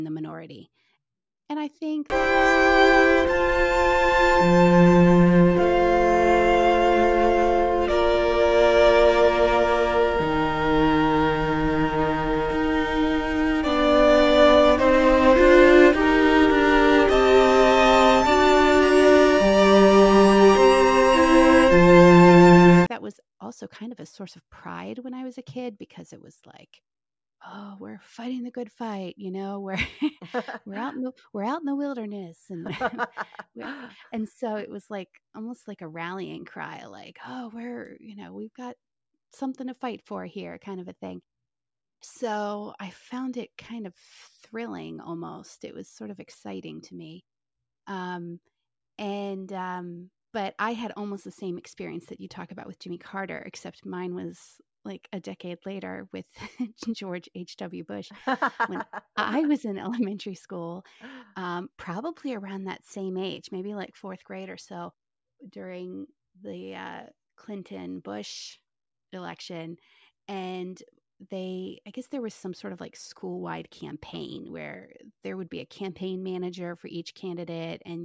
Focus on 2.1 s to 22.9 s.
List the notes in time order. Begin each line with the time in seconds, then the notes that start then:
2.10 E4 G4 C5 G5
3.25 F4 A5
4.40 F3
5.56 A3 F5
7.87 A#3 A#4 D5
10.18 D#3 D#4 G5
12.51 D#4
13.63 B3 D4 D5
14.77 C4 D#4 C5
15.35 D4 F4
15.93 D#4 G4
16.00 A#4
16.50 D4
17.08 C4 D#5 A5
18.25 D4 F#4 D5
18.81 A#5
19.40 G3 G4
20.55 C4 C5
21.13 E4
21.70 F3 F4 A5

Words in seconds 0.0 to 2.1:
the minority. And I think